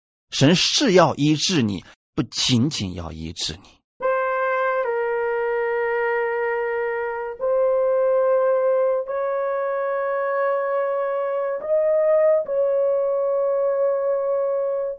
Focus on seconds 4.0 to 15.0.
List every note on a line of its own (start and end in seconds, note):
4.00 4.84 C5
4.84 7.37 A#4
7.39 9.07 C5
9.07 11.60 C#5
11.60 12.45 D#5
12.45 14.98 C#5